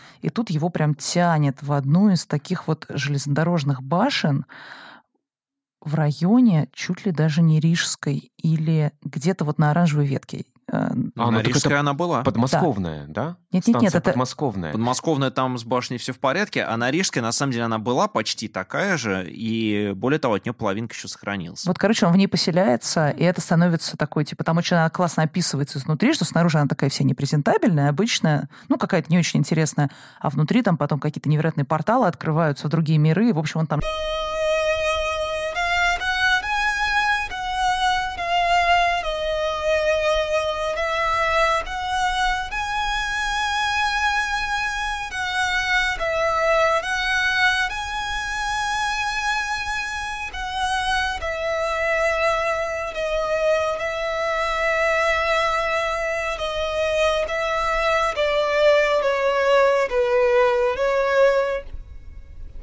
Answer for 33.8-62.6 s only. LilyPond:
\new Staff \with { instrumentName = "violin" } { \time 4/4 \tempo 4 = 69 dis''2 f''8 fis''8 gis''4 | fis''4 f''4 dis''2 | e''4 fis''4 gis''2~ | gis''4 fis''4 e''4 fis''4 |
gis''2. fis''4 | e''2 dis''4 e''4~ | e''2 dis''4 e''4 | d''4 cis''4 b'4 cis''4 | }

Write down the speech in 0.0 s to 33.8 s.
и тут его прям тянет в одну из таких вот железнодорожных башен, в районе чуть ли даже не Рижской или где-то вот на оранжевой ветке. А, ну, Рижская она была. Подмосковная, да? да? Нет, нет, нет, это... подмосковная. Подмосковная там с башней все в порядке, а на Рижской, на самом деле, она была почти такая же, и более того, от нее половинка еще сохранилась. Вот, короче, он в ней поселяется, и это становится такой, типа, там очень она классно описывается изнутри, что снаружи она такая вся непрезентабельная, обычная, ну, какая-то не очень интересная, а внутри там потом какие-то невероятные порталы открываются в другие миры, и, в общем, он там